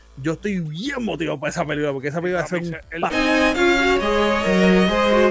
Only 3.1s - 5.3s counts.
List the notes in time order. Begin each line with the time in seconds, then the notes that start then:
3.10 C4 D#4 D#5 G#5
3.54 C#4 F4 C#5 F5
3.79 F#4
4.00 G#3 G#4 D#5
4.43 F#3 A#4
4.88 G#3 G#4 C5
5.11 F#4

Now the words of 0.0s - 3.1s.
yo estoy bien motivado para esa película, porque esa película va a ser un El